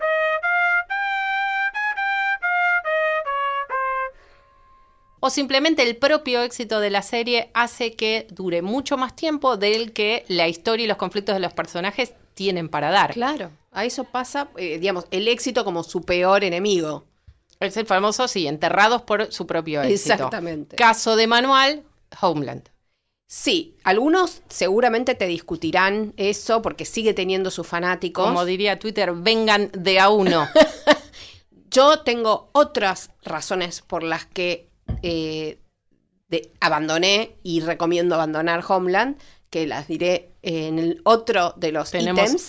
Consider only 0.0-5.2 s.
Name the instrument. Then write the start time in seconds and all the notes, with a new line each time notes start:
trumpet
0.00 D#5
0.42 F5
0.89 G5
1.73 G#5
1.96 G5
2.41 F5
2.84 D#5
3.24 C#5
3.69 C5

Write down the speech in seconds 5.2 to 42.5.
O simplemente el propio éxito de la serie hace que dure mucho más tiempo del que la historia y los conflictos de los personajes tienen para dar. Claro. A eso pasa, eh, digamos, el éxito como su peor enemigo. Es el famoso, sí, enterrados por su propio éxito. Exactamente. Caso de manual, Homeland. Sí, algunos seguramente te discutirán eso porque sigue teniendo sus fanáticos. Como diría Twitter, vengan de a uno. Yo tengo otras razones por las que eh, de- abandoné y recomiendo abandonar Homeland, que las diré en el otro de los Tenemos ítems.